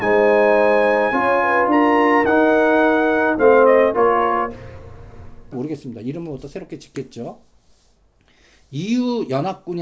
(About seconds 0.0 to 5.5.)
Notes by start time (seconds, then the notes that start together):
0.00 G#3 D#4 C5 G#5
1.11 C#4 F4 C#5
1.43 B4
1.66 D4 A#4 A#5
2.24 D#4 F#5
3.37 A3 C4 C5 F5
3.65 D#5
3.93 A#3 F4 A#4 C#5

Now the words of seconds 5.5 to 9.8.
모르겠습니다. 이름은 또 새롭게 짓겠죠. EU 연합군이